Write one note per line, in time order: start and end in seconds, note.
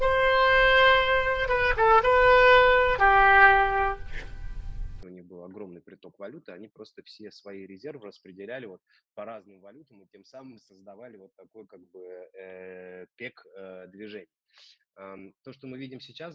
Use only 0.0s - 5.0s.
0.00 1.48 C5
1.48 1.73 B4
1.76 2.01 A4
2.03 2.99 B4
2.99 3.99 G4